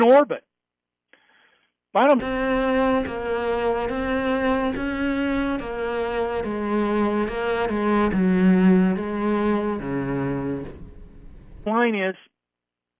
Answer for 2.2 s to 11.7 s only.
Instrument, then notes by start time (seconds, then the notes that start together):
cello
2.20 C4
3.06 A#3
3.89 C4
4.75 C#4
5.59 A#3
6.44 G#3
7.27 A#3
7.69 G#3
8.13 F#3
8.96 G#3
9.79 C#3